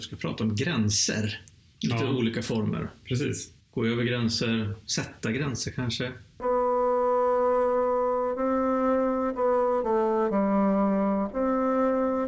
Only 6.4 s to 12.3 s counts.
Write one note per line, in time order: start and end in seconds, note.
6.40 8.35 B3
8.35 9.34 C4
9.35 9.83 B3
9.83 10.30 A3
10.30 11.28 G3
11.33 12.28 C4